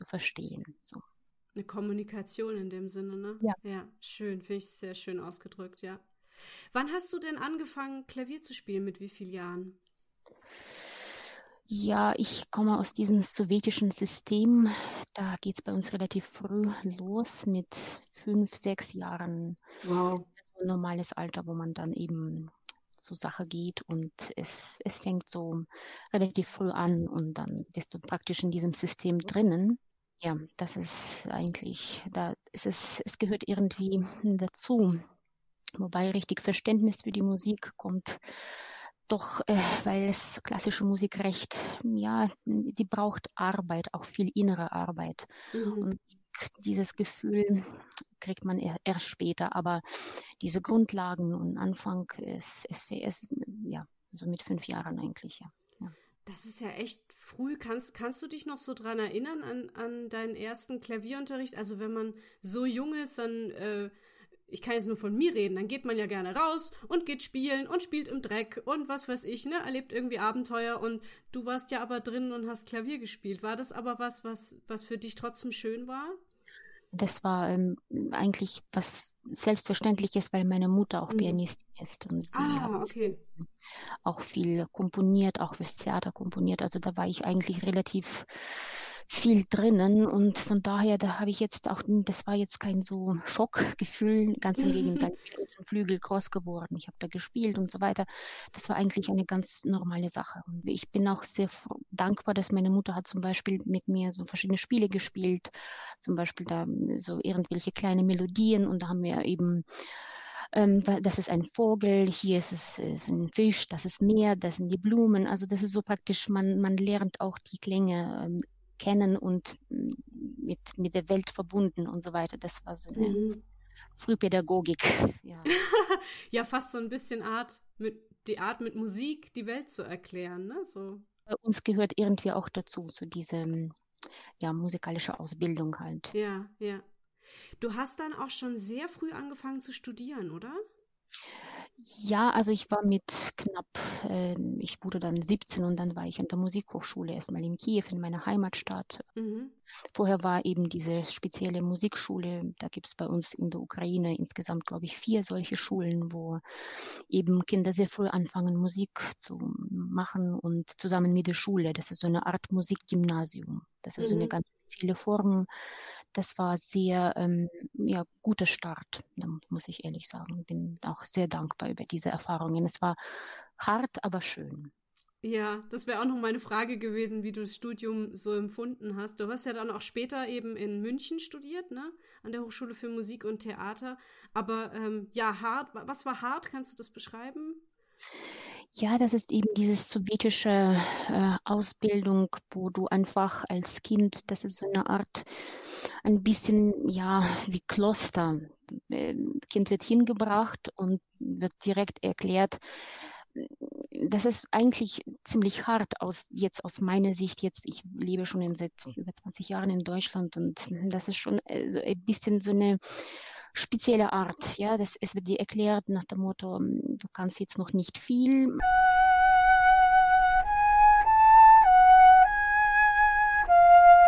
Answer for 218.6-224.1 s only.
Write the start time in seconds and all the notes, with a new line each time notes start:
218.60 F#5
220.42 G#5
221.04 A5
221.64 F#5
222.24 G#5
223.47 F5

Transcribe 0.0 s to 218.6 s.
verstehen. So. Eine Kommunikation in dem Sinne, ne? Ja. Ja, schön, finde ich sehr schön ausgedrückt, ja. Wann hast du denn angefangen, Klavier zu spielen? Mit wie vielen Jahren? Ja, ich komme aus diesem sowjetischen System. Da geht es bei uns relativ früh los mit fünf, sechs Jahren. Wow. So ein normales Alter, wo man dann eben zur Sache geht und es, es fängt so relativ früh an und dann bist du praktisch in diesem System drinnen. Ja, das ist eigentlich, da ist es, es gehört irgendwie dazu. Wobei richtig Verständnis für die Musik kommt doch, äh, weil es klassische Musik recht, ja, sie braucht Arbeit, auch viel innere Arbeit. Mhm. Und dieses Gefühl kriegt man erst später, aber diese Grundlagen und Anfang ist, ist, ist ja, so mit fünf Jahren eigentlich, ja. ja. Das ist ja echt früh. Kannst, kannst du dich noch so dran erinnern an, an deinen ersten Klavierunterricht? Also wenn man so jung ist, dann äh, ich kann jetzt nur von mir reden, dann geht man ja gerne raus und geht spielen und spielt im Dreck und was weiß ich, ne, erlebt irgendwie Abenteuer und du warst ja aber drin und hast Klavier gespielt. War das aber was, was, was für dich trotzdem schön war? Das war ähm, eigentlich was Selbstverständliches, weil meine Mutter auch mhm. Pianistin ist und sie ah, hat okay. auch viel komponiert, auch fürs Theater komponiert. Also da war ich eigentlich relativ viel drinnen und von daher, da habe ich jetzt auch, das war jetzt kein so Schockgefühl, ganz im Gegenteil, ich bin Flügel groß geworden, ich habe da gespielt und so weiter. Das war eigentlich eine ganz normale Sache. Und ich bin auch sehr dankbar, dass meine Mutter hat zum Beispiel mit mir so verschiedene Spiele gespielt, zum Beispiel da so irgendwelche kleine Melodien und da haben wir eben ähm, das ist ein Vogel, hier ist es ist ein Fisch, das ist Meer, das sind die Blumen. Also das ist so praktisch, man, man lernt auch die Klänge ähm, kennen und mit, mit der Welt verbunden und so weiter. Das war so eine mhm. Frühpädagogik. Ja. ja, fast so ein bisschen Art, mit, die Art mit Musik die Welt zu erklären, ne? So. Bei uns gehört irgendwie auch dazu, so diese, ja, musikalische Ausbildung halt. Ja, ja. Du hast dann auch schon sehr früh angefangen zu studieren, oder? Ja, also ich war mit knapp, äh, ich wurde dann 17 und dann war ich an der Musikhochschule erstmal in Kiew, in meiner Heimatstadt. Mhm. Vorher war eben diese spezielle Musikschule, da gibt's bei uns in der Ukraine insgesamt, glaube ich, vier solche Schulen, wo eben Kinder sehr früh anfangen, Musik zu machen und zusammen mit der Schule. Das ist so eine Art Musikgymnasium. Das ist mhm. so eine mhm. ganz spezielle Form. Das war sehr ähm, ja, guter Start, muss ich ehrlich sagen. Bin auch sehr dankbar über diese Erfahrungen. Es war hart, aber schön. Ja, das wäre auch noch meine Frage gewesen, wie du das Studium so empfunden hast. Du hast ja dann auch später eben in München studiert, ne? An der Hochschule für Musik und Theater. Aber ähm, ja, hart. Was war hart? Kannst du das beschreiben? Ja, das ist eben diese sowjetische äh, Ausbildung, wo du einfach als Kind, das ist so eine Art, ein bisschen, ja, wie Kloster. Äh, kind wird hingebracht und wird direkt erklärt, das ist eigentlich ziemlich hart aus, jetzt aus meiner Sicht jetzt, ich lebe schon in seit über 20 Jahren in Deutschland und das ist schon äh, ein bisschen so eine spezielle Art. Ja, das, es wird dir erklärt nach dem Motto, ähm, du kannst jetzt noch nicht viel